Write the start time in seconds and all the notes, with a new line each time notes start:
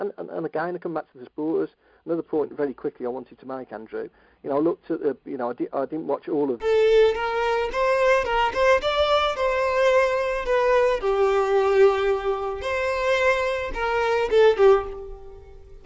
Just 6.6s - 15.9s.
6.60 A4
7.14 A#4
7.72 C5
8.24 A#4
8.53 C5
8.81 D5
9.35 C5
10.45 B4
11.00 G4
12.61 C5
13.74 A#4
14.30 A4
14.57 G4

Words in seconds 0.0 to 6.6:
And, and, and again, I come back to the supporters. Another point, very quickly, I wanted to make, Andrew. You know, I looked at the, you know, I, di- I didn't watch all of